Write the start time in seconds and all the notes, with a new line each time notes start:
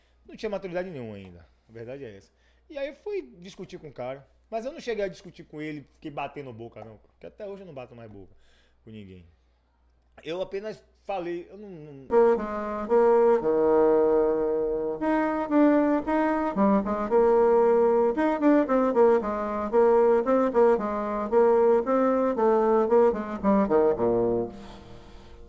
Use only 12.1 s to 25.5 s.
12.10 A#3
12.36 G#3
12.88 A#3
13.41 D#3
14.99 D#4
15.49 D4
16.05 D#4
16.55 G3
16.84 G#3
17.09 A#3
18.16 D#4
18.40 D4
18.67 C4
18.93 A#3
19.21 G#3
19.71 A#3
20.24 C4
20.53 A#3
20.77 G#3
21.30 A#3
21.85 C4
22.35 A3
22.88 A#3
23.12 G#3
23.43 G3
23.68 D#3
23.96 A#2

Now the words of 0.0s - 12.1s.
Não tinha maturidade nenhuma ainda, a verdade é essa. E aí eu fui discutir com o cara, mas eu não cheguei a discutir com ele, fiquei batendo boca não, porque até hoje eu não bato mais boca com ninguém. Eu apenas falei, eu não, não,